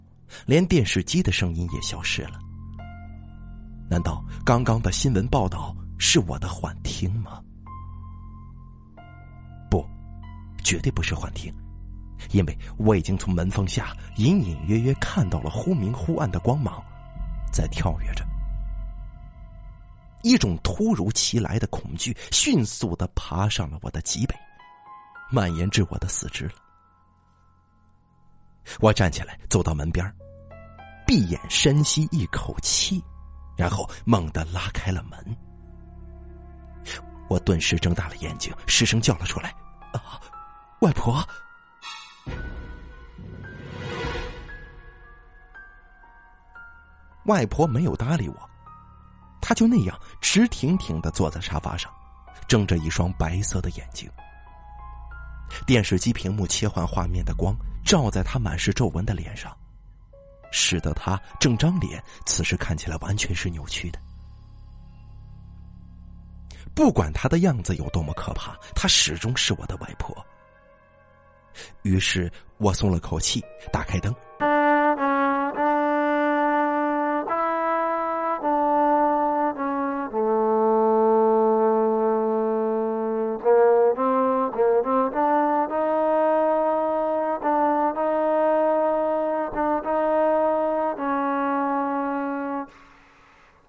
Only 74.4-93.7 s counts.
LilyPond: \new Staff \with { instrumentName = "trombone" } { \time 4/4 \tempo 4 = 105 d'4 cis'4 d'2~ | d'4 e'2 d'4~ | d'4 cis'4 a2~ | a2.~ a8. ais16~ |
ais8. c'4 ais8 c'8 d'4 dis'16~ | dis'2~ dis'8. d'4 dis'16~ | dis'2~ dis'8 d'8 dis'4~ | dis'4 cis'2. | }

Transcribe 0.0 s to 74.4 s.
连电视机的声音也消失了。难道刚刚的新闻报道是我的幻听吗？不，绝对不是幻听，因为我已经从门缝下隐隐约约看到了忽明忽暗的光芒，在跳跃着。一种突如其来的恐惧迅速的爬上了我的脊背，蔓延至我的四肢了。我站起来，走到门边闭眼深吸一口气，然后猛地拉开了门。我顿时睁大了眼睛，失声叫了出来：“啊，外婆！”外婆没有搭理我，她就那样直挺挺的坐在沙发上，睁着一双白色的眼睛。电视机屏幕切换画面的光。照在他满是皱纹的脸上，使得他整张脸此时看起来完全是扭曲的。不管他的样子有多么可怕，他始终是我的外婆。于是我松了口气，打开灯，